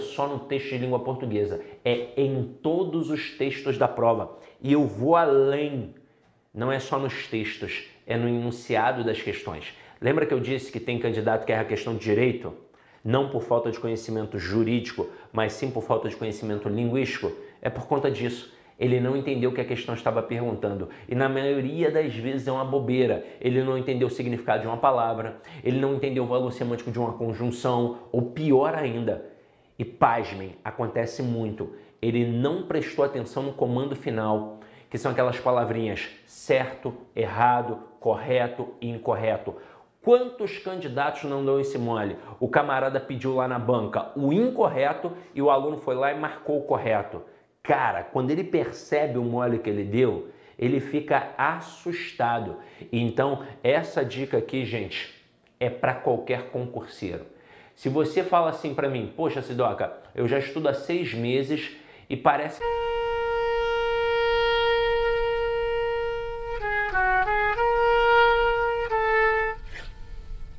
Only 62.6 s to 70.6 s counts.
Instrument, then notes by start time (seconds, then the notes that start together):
oboe
62.60 A#4
66.60 G#4
66.92 F#4
67.25 G#4
67.56 A#4
68.90 A4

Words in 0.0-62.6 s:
só no texto de língua portuguesa, é em todos os textos da prova. E eu vou além. Não é só nos textos, é no enunciado das questões. Lembra que eu disse que tem candidato que erra questão de direito? Não por falta de conhecimento jurídico, mas sim por falta de conhecimento linguístico? É por conta disso. Ele não entendeu o que a questão estava perguntando. E na maioria das vezes é uma bobeira. Ele não entendeu o significado de uma palavra, ele não entendeu o valor semântico de uma conjunção, ou pior ainda, e pasmem, acontece muito. Ele não prestou atenção no comando final, que são aquelas palavrinhas certo, errado, correto e incorreto. Quantos candidatos não dão esse mole? O camarada pediu lá na banca o incorreto e o aluno foi lá e marcou o correto. Cara, quando ele percebe o mole que ele deu, ele fica assustado. Então, essa dica aqui, gente, é para qualquer concurseiro. Se você fala assim para mim, poxa, Sidoca, eu já estudo há seis meses e parece